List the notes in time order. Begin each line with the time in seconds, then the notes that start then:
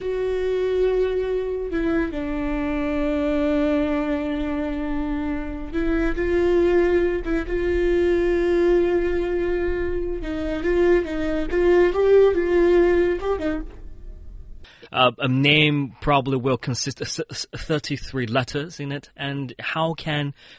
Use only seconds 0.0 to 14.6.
0.00 F#4
1.70 E4
2.11 D4
5.72 E4
6.15 F4
7.24 E4
7.46 F4
10.21 D#4
10.63 F4
11.04 D#4
11.50 F4
11.93 G4
12.34 F4
13.20 G4
13.39 D#4